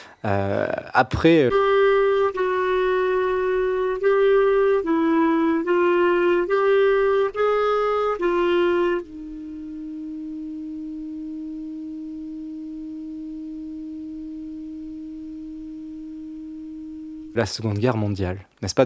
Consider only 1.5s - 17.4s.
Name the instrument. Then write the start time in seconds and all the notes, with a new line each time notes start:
clarinet
1.50 G4
2.34 F#4
4.00 G4
4.83 E4
5.64 F4
6.47 G4
7.34 G#4
8.19 F4
9.01 D#4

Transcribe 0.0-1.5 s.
euh, après